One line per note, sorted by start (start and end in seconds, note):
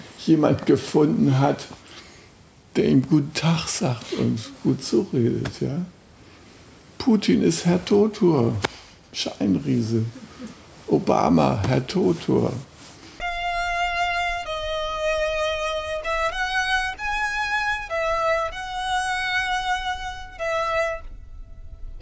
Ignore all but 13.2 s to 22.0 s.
13.20 14.45 F5
14.45 16.01 D#5
16.04 16.31 E5
16.31 16.94 F#5
16.98 17.89 G#5
17.89 18.51 E5
18.51 20.38 F#5
20.38 21.00 E5